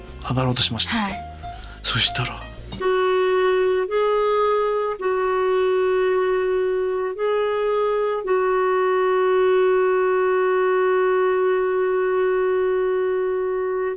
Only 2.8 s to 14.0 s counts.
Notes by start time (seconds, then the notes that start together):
2.80 F#4
3.87 G#4
4.99 F#4
7.15 G#4
8.23 F#4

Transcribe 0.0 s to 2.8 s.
上がろうとしました、はい。そしたら